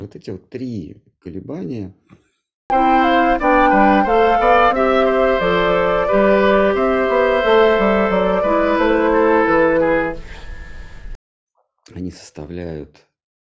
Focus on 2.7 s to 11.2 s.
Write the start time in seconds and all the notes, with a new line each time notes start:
2.70 C4 E4 C5 G5
3.03 F5
3.39 B3 D4 D5 G5
3.69 G3 B4
4.03 A3 A4 C5 F5
4.39 B3 D5
4.70 C4 G4 E5
5.05 C5
5.39 F3 A4 D5
6.07 G3 G4 B4
6.74 C4 C5 E5
7.09 B3
7.42 A3 A4
7.78 G3
8.09 F#3 D5
8.42 G#3 E4 B4
8.77 A3 C5
9.13 A4
9.45 E3 B4
9.80 G#4